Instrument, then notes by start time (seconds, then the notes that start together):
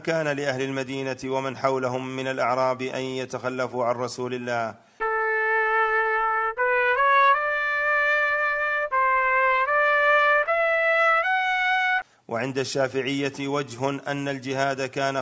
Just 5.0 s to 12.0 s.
trumpet
5.00 A4
6.57 B4
6.96 C#5
7.34 D5
8.91 C5
9.66 D5
10.47 E5
11.23 F#5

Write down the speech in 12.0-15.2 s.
وعند الشافعية وجه أن الجهاد كان